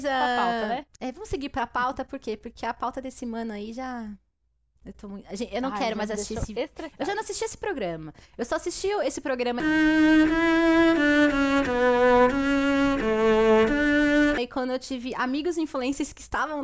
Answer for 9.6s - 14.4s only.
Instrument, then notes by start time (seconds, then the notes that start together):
cello
9.60 D#4
10.28 E4
10.96 D4
11.30 C#4
11.66 B3
12.30 C#4
13.00 A3
13.68 D4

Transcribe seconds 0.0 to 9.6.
a. Pra pauta, né? É, vamos seguir pra pauta, por quê? Porque a pauta desse mano aí já. Eu tô muito. gente- Eu não Ai, quero mais assistir esse. estressada. Eu já não assisti esse programa. Eu só assisti esse programa